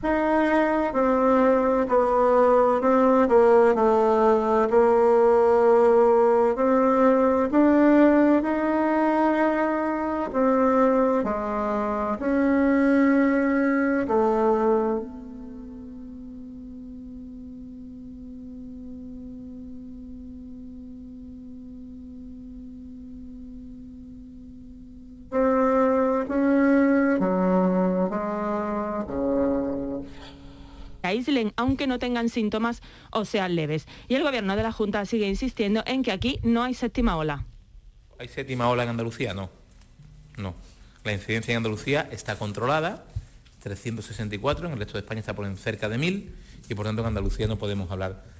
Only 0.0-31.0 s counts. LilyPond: \new Staff \with { instrumentName = "bassoon" } { \time 4/4 \tempo 4 = 64 dis'4 c'4 b4 c'8 ais8 | a4 ais2 c'4 | d'4 dis'2 c'4 | gis4 cis'2 a4 |
b1~ | b1~ | b2. c'4 | cis'4 fis4 gis4 cis4 | }